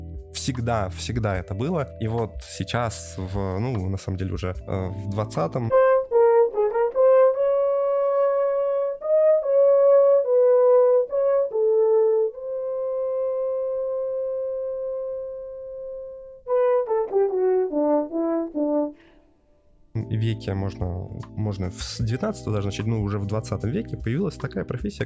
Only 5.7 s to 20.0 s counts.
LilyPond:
\new Staff \with { instrumentName = "horn" } { \time 4/4 \tempo 4 = 145 c''4 ais'4 gis'8 ais'8 c''4 | cis''1 | dis''4 cis''2 b'4~ | b'4 cis''4 a'2 |
c''1~ | c''1~ | c''2 b'4 a'8 g'8 | fis'4 d'4 e'4 d'4 | }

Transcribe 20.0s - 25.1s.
веке, можно, можно с 19 даже начать, ну, уже в 20 веке появилась такая профессия,